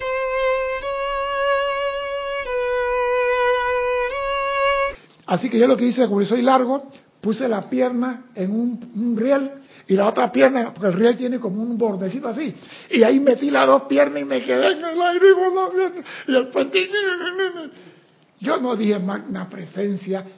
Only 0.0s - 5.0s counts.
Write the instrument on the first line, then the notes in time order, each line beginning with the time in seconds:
violin
0.00 C5
0.81 C#5
2.45 B4
4.09 C#5